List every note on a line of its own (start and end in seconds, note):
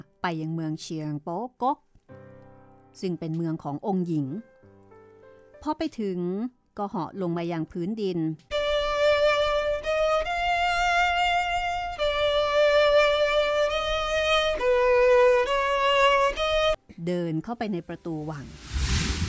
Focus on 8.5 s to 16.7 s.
8.51 9.81 D5
9.83 10.24 D#5
10.24 11.98 F5
11.98 13.69 D5
13.69 14.56 D#5
14.59 15.46 B4
15.46 16.33 C#5
16.36 16.75 D#5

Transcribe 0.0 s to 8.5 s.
ไปยังเมืองเชียงโป๊กกซึ่งเป็นเมืองขององค์หญิงพอไปถึงก็เหาะลงมายังพื้นดิน